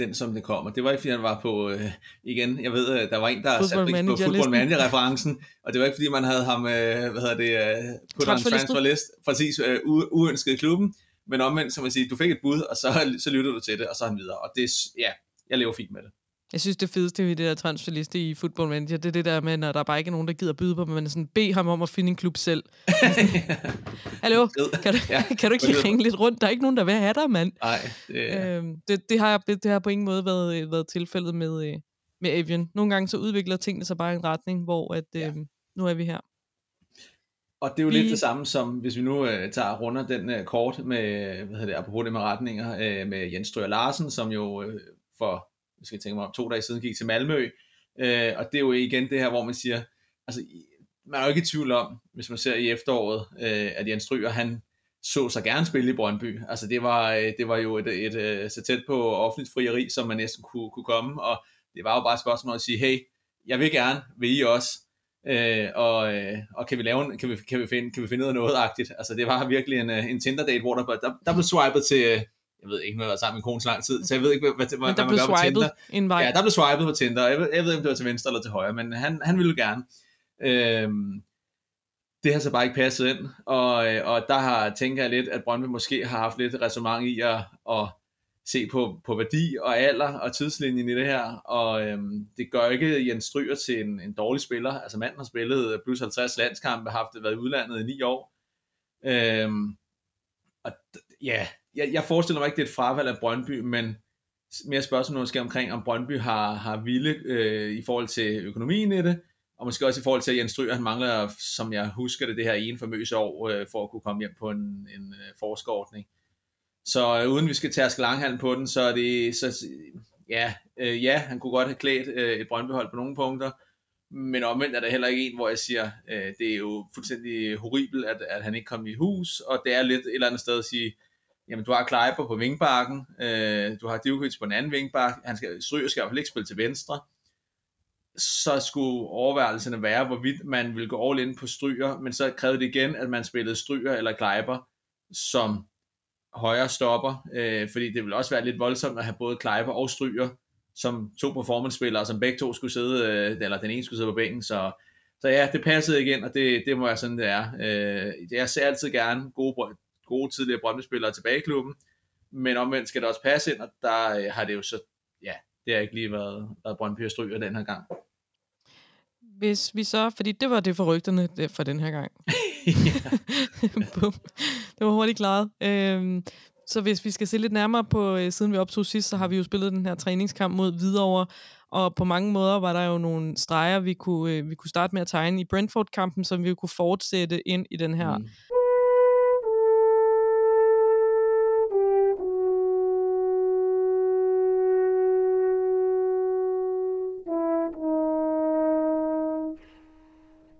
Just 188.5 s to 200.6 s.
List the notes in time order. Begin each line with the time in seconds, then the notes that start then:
188.50 B4
189.43 A4
191.70 G4
192.19 F#4
197.26 E4
197.72 D#4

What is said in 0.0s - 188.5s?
den, som det kommer. Det var ikke, fordi han var på, øh, igen, jeg ved, øh, der var en, der satte pris på Football Manager-referencen, og det var ikke, fordi man havde ham, øh, hvad hedder det, øh, på transfer list, præcis, øh, uønsket i klubben, men omvendt, som man siger, du fik et bud, og så, så lytter du til det, og så er han videre. Og det, ja, jeg lever fint med det. Jeg synes, det fedeste ved det der transferliste i Football Manager, det er det der med, når der bare ikke er nogen, der gider byde på, men sådan bede ham om at finde en klub selv. Hallo, kan du, ja, kan du ikke lige ringe lidt rundt? Der er ikke nogen, der vil have dig, mand. Nej, det... Øhm, det, det, har, det, det har på ingen måde været, været tilfældet med, øh, med Avian. Nogle gange så udvikler tingene sig bare i en retning, hvor at, ja. øh, nu er vi her. Og det er jo vi... lidt det samme som, hvis vi nu øh, tager runder den øh, kort med, hvad hedder det, apropos det med retninger, øh, med Jens Strøger Larsen, som jo øh, for skal vi tænke mig om to dage siden, gik til Malmø. Øh, og det er jo igen det her, hvor man siger, altså man er jo ikke i tvivl om, hvis man ser i efteråret, øh, at Jens Stryger, han så sig gerne spille i Brøndby. Altså det var, øh, det var jo et, et, et, så tæt på offentligt frieri, som man næsten kunne, kunne komme, og det var jo bare et spørgsmål at sige, hey, jeg vil gerne, vil I også? Øh, og, øh, og kan vi lave en, kan vi, kan vi finde, kan vi finde noget agtigt? Altså det var virkelig en, en Tinder date, hvor der, der, der blev swipet til, jeg ved ikke, har jeg været sammen med kone så lang tid, så jeg ved ikke, hvad, hvad, hvad, man gør på Tinder. En vej. Ja, der blev swipet på Tinder. Jeg ved, jeg ved ikke, om det var til venstre eller til højre, men han, han ville gerne. Øhm, det har så bare ikke passet ind, og, og der har, tænker jeg lidt, at Brøndby måske har haft lidt resonemang i at, at se på, på værdi og alder og tidslinjen i det her, og øhm, det gør ikke Jens Stryger til en, en dårlig spiller. Altså manden har spillet plus 50 landskampe, har haft været i udlandet i ni år. Øhm, og ja, jeg, jeg forestiller mig ikke, det er et fravalg af Brøndby, men mere spørgsmål måske omkring, om Brøndby har, har ville øh, i forhold til økonomien i det, og måske også i forhold til, at Jens Stryger, han mangler, som jeg husker det, det her ene famøse år, øh, for at kunne komme hjem på en, en øh, forskerordning. Så øh, uden vi skal tærske langhalm på den, så er det, så, ja, øh, ja, han kunne godt have klædt øh, et brøndbehold på nogle punkter, men omvendt er der heller ikke en, hvor jeg siger, øh, det er jo fuldstændig horribelt, at, at han ikke kom i hus, og det er lidt et eller andet sted at sige, jamen du har Kleiber på vingbakken, øh, du har Djokovic på den anden vingbak, han skal, Stryger skal i hvert fald ikke spille til venstre, så skulle overvejelserne være, hvorvidt man ville gå all in på Stryger, men så krævede det igen, at man spillede Stryger eller Kleiber som højre stopper, øh, fordi det ville også være lidt voldsomt at have både Kleiber og Stryger som to performance-spillere, som begge to skulle sidde, øh, eller den ene skulle sidde på bænken, så, så ja, det passede igen, og det, det må være sådan, det er. Øh, jeg ser altid gerne gode, gode tidligere Brøndby-spillere tilbage i klubben, men omvendt skal det også passe ind, og der øh, har det jo så, ja, det har ikke lige været, været Brøndby og Stryger den her gang. Hvis vi så, fordi det var det for rygterne for den her gang. det var hurtigt klaret. Øhm, så hvis vi skal se lidt nærmere på, øh, siden vi optog sidst, så har vi jo spillet den her træningskamp mod Hvidovre, og på mange måder var der jo nogle streger, vi kunne, øh, vi kunne starte med at tegne i Brentford-kampen, som vi kunne fortsætte ind i den her mm.